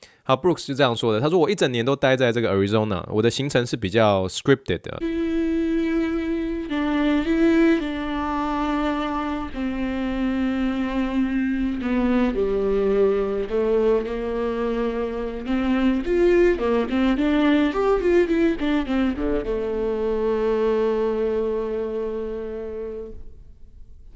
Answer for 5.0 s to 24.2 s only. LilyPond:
\new Staff \with { instrumentName = "viola" } { \time 4/4 \tempo 4 = 106 e'2. d'4 | e'4 d'2. | c'1 | b4 g2 a4 |
ais2~ ais8 c'4 f'8~ | f'8 ais8 c'8 d'4 g'8 f'8 e'8 | d'8 c'8 d8 a2~ a8~ | a1 | }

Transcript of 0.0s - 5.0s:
好，Brooks 是这样说的，他说我一整年都待在这个 Arizona，我的行程是比较 scripted 的。